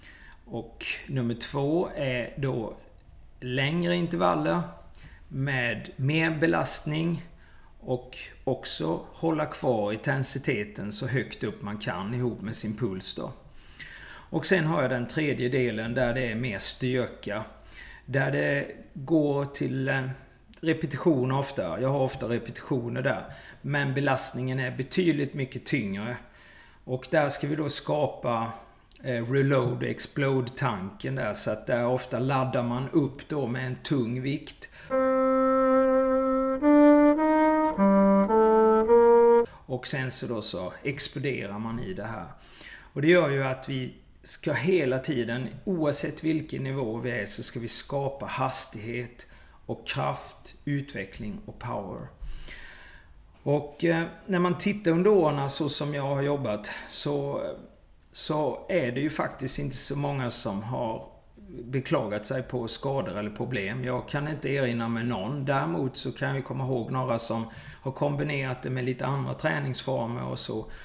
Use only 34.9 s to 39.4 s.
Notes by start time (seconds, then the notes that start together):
34.90 C4
36.60 D4
37.16 D#4
37.77 G3
38.27 A3
38.86 A#3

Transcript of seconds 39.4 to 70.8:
Och sen så då så exploderar man i det här. Och det gör ju att vi ska hela tiden, oavsett vilken nivå vi är, så ska vi skapa hastighet och kraft, utveckling och power. Och eh, när man tittar under åren så som jag har jobbat så, så är det ju faktiskt inte så många som har beklagat sig på skador eller problem. Jag kan inte erinra mig någon. Däremot så kan jag komma ihåg några som har kombinerat det med lite andra träningsformer och så.